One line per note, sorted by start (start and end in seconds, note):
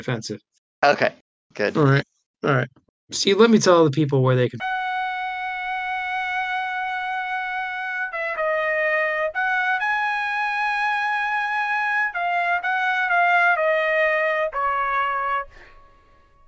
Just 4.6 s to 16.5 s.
4.60 8.12 F#5
8.12 8.35 E5
8.36 9.31 D#5
9.34 9.79 F#5
9.79 12.13 G#5
12.13 12.61 F5
12.62 13.09 F#5
13.09 13.56 F5
13.56 14.51 D#5
14.52 15.47 C#5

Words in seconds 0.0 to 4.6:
offensive. Okay, good. All right. All right. See, let me tell the people where they can